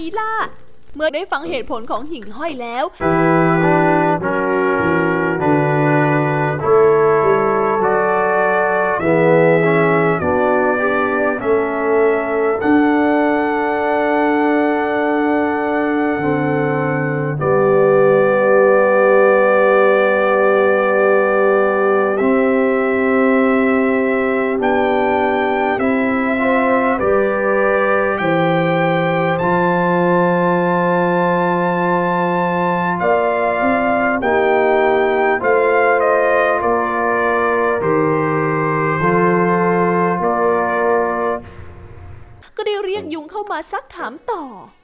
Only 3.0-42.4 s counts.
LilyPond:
<<
  \new Staff \with { instrumentName = "trumpet" } { \time 4/4 \tempo 4 = 50 b'4 ais'4 b'4 cis''4 | d''4 e''4 d''4 e''4 | fis''1 | d''1 |
e''2 g''4 e''4 | d''4 g''4 a''2~ | a''4 f''4 g''4 f''8 dis''8 | d''4 c''2 d''4 | }
  \new Staff \with { instrumentName = "horn" } { \time 4/4 g'4 fis'2 a'4~ | a'4 gis'4 fis'8 d'8 a'4~ | a'1 | g'1~ |
g'2.~ g'8 c''8 | b'4 c''2.~ | c''4 d''4 g'4 c''4 | ais'2 a'4 ais'4 | }
  \new Staff \with { instrumentName = "trombone" } { \time 4/4 e'8 d'8 cis'4 d'4 e'4 | fis'4 b8 cis'8 d'8 g'8 cis'4 | d'2. c'4 | b1 |
c'2 d'4 e'8 f'8 | g'2 f'2~ | f'2 dis'4 f'4~ | f'4 g'4 f'2 | }
  \new Staff \with { instrumentName = "tuba" } { \time 4/4 e4 fis8 e8 d4 a8 g8 | fis4 e4 b4 a4 | d'2. d4 | g1 |
c'2 b4 c'4 | g4 e4 f2~ | f4 ais8 c'8 ais4 a4 | ais4 dis4 f4 ais4 | }
>>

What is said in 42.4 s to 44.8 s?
ก็ได้เรียกยุงเข้ามาซักถามต่อ